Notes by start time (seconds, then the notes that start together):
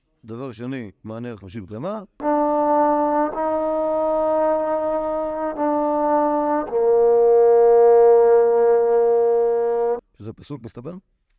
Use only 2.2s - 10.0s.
2.20 D4
3.34 D#4
5.55 D4
6.68 A#3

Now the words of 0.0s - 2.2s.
דבר שני, מענה ערך משיב קלמה,